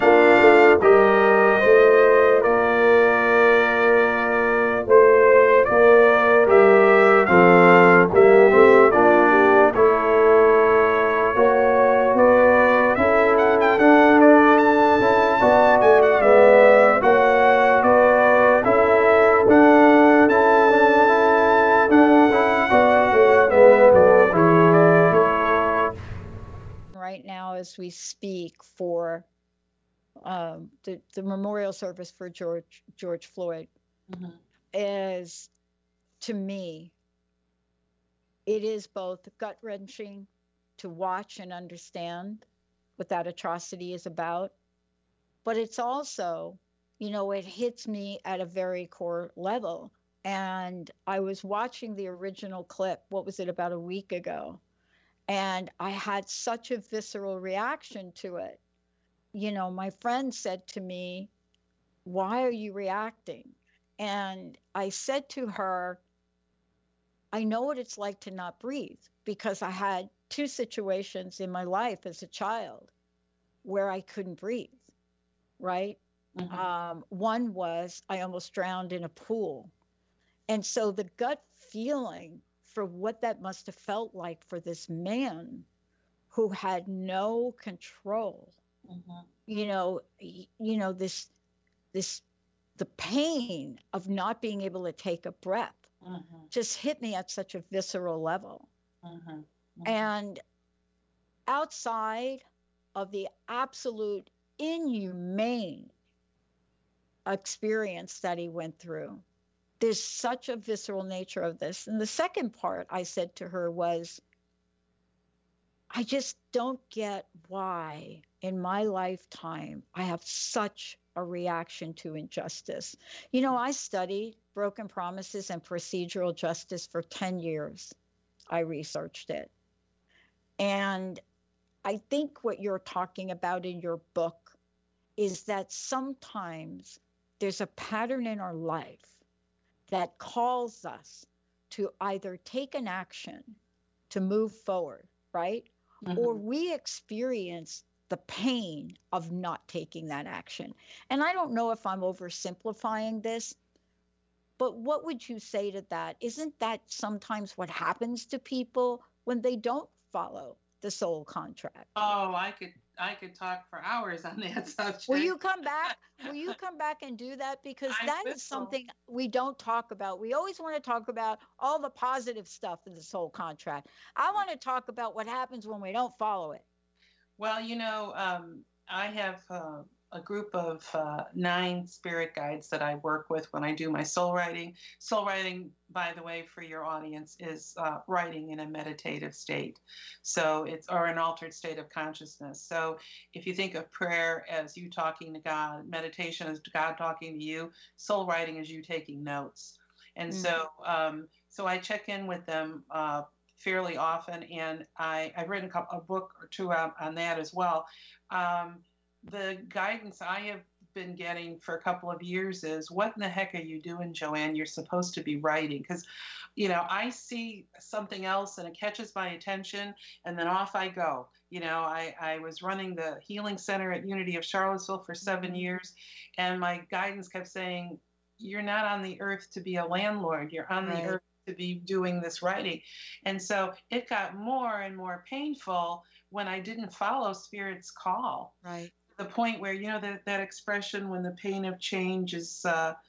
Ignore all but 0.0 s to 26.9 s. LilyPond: <<
  \new Staff \with { instrumentName = "trumpet" } { \time 4/4 \tempo 4 = 74 f''4 dis''2 d''4~ | d''2 c''4 d''4 | e''4 f''4 e''4 d''4 | cis''2. d''4 |
e''8 fis''16 g''16 fis''8 d''8 a''4. gis''16 fis''16 | e''4 fis''4 d''4 e''4 | fis''4 a''2 fis''4~ | fis''4 e''8 d''8 cis''8 d''8 cis''4 | }
  \new Staff \with { instrumentName = "horn" } { \time 4/4 f'4 ais'4 c''4 ais'4~ | ais'2 c''4 ais'4~ | ais'4 a'4 g'4 f'8 g'8 | a'2 cis''4 b'4 |
a'2. d''4~ | d''4 cis''4 b'4 a'4~ | a'1 | d''8 cis''8 b'8 a'8 gis'4 a'4 | }
  \new Staff \with { instrumentName = "trombone" } { \time 4/4 d'4 g'4 f'2~ | f'1 | g'4 c'4 ais8 c'8 d'4 | e'2 fis'2 |
e'4 d'4. e'8 fis'4 | b4 fis'2 e'4 | d'4 e'8 d'8 e'4 d'8 e'8 | fis'4 b4 e'2 | }
  \new Staff \with { instrumentName = "tuba" } { \time 4/4 ais8 a8 g4 a4 ais4~ | ais2 a4 ais4 | g4 f4 g8 a8 ais4 | a2 ais4 b4 |
cis'4 d'4. cis'8 b8 a8 | gis4 ais4 b4 cis'4 | d'4 cis'2 d'8 cis'8 | b8 a8 gis8 fis8 e4 a4 | }
>>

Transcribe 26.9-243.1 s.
right now as we speak for um, the, the memorial service for George George Floyd mm-hmm. is to me it is both gut wrenching to watch and understand what that atrocity is about, but it's also, you know, it hits me at a very core level and I was watching the original clip, what was it, about a week ago, and I had such a visceral reaction to it. You know, my friend said to me, Why are you reacting? And I said to her, I know what it's like to not breathe because I had two situations in my life as a child where I couldn't breathe, right? Mm-hmm. Um, one was I almost drowned in a pool and so the gut feeling for what that must have felt like for this man who had no control, mm-hmm. you know, you know, this, this, the pain of not being able to take a breath mm-hmm. just hit me at such a visceral level. Mm-hmm. And outside of the absolute inhumane experience that he went through, there's such a visceral nature of this. And the second part I said to her was, I just don't get why in my lifetime I have such a reaction to injustice. You know, I studied broken promises and procedural justice for 10 years. I researched it. And I think what you're talking about in your book is that sometimes there's a pattern in our life that calls us to either take an action to move forward, right? Mm-hmm. Or we experience the pain of not taking that action. And I don't know if I'm oversimplifying this, but what would you say to that? Isn't that sometimes what happens to people when they don't follow the soul contract? Oh, I could I could talk for hours on that subject. Will you come back? Will you come back and do that? Because I that is something we don't talk about. We always want to talk about all the positive stuff in this whole contract. I want to talk about what happens when we don't follow it. Well, you know, um, I have uh, a group of uh, nine spirit guides that I work with when I do my soul writing. Soul writing, by the way, for your audience, is uh, writing in a meditative state. So it's, or an altered state of consciousness. So if you think of prayer as you talking to God, meditation as God talking to you, soul writing is you taking notes. And mm-hmm. so, um, so I check in with them uh, fairly often, and I, I've written a, couple, a book or two on, on that as well. Um, the guidance I have been getting for a couple of years is what in the heck are you doing, Joanne? You're supposed to be writing. Because, you know, I see something else and it catches my attention and then off I go. You know, I, I was running the healing center at Unity of Charlottesville for seven mm-hmm. years and my guidance kept saying, You're not on the earth to be a landlord, you're on right. the earth to be doing this writing. And so it got more and more painful when I didn't follow Spirit's call. Right the point where you know that that expression when the pain of change is uh,